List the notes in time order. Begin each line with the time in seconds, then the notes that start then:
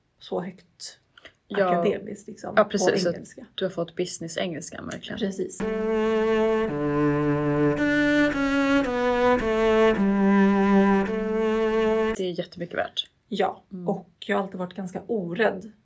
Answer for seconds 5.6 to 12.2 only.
5.60 A3
6.68 D3
7.77 D4
8.33 C#4
8.84 B3
9.40 A3
9.96 G3
11.06 A3